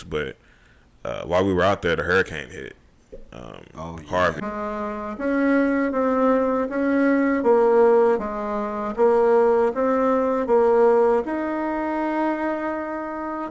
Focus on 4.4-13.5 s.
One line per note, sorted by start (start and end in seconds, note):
4.40 5.16 G#3
5.18 5.92 C#4
5.92 6.68 C4
6.69 7.43 C#4
7.43 8.18 A#3
8.18 8.94 G#3
8.96 9.72 A#3
9.74 10.47 C4
10.47 11.23 A#3
11.25 13.51 D#4